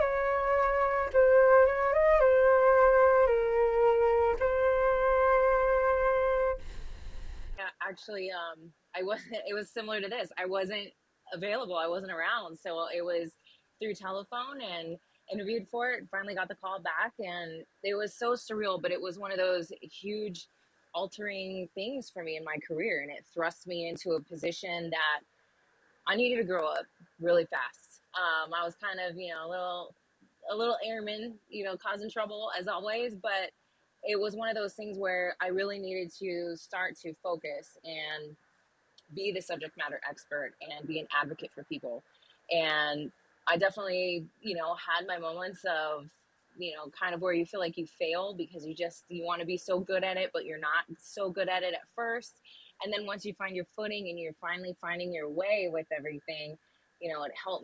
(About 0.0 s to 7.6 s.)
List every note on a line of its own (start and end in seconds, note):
0.00 1.09 C#5
1.13 1.66 C5
1.66 1.93 C#5
1.93 2.20 D#5
2.20 3.26 C5
3.26 4.35 A#4
4.39 6.58 C5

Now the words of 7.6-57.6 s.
uh, actually um I wasn't. It was similar to this. I wasn't available. I wasn't around, so it was through telephone and interviewed for it. Finally got the call back, and it was so surreal. But it was one of those huge, altering things for me in my career, and it thrust me into a position that I needed to grow up really fast. Um, I was kind of, you know, a little, a little airman, you know, causing trouble as always, but it was one of those things where I really needed to start to focus and be the subject matter expert and be an advocate for people. And I definitely, you know, had my moments of, you know, kind of where you feel like you fail because you just you want to be so good at it, but you're not so good at it at first. And then once you find your footing and you're finally finding your way with everything, you know, it helped